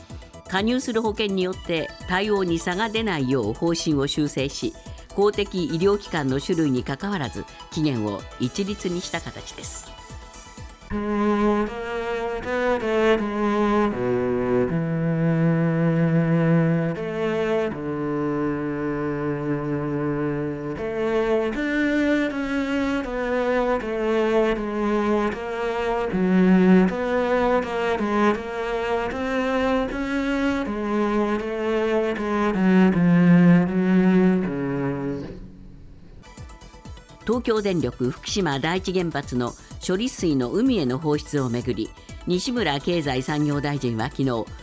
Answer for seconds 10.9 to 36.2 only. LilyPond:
\new Staff \with { instrumentName = "cello" } { \time 4/4 \tempo 4 = 79 gis4 ais4 b8 a8 gis4 | b,4 e2. | a4 d2.~ | d4 a4 d'4 cis'4 |
b4 a4 gis4 ais4 | fis4 b4 ais8 gis8 ais4 | c'4 cis'4 gis4 a4 | gis8 fis8 f4 fis4 cis4 | }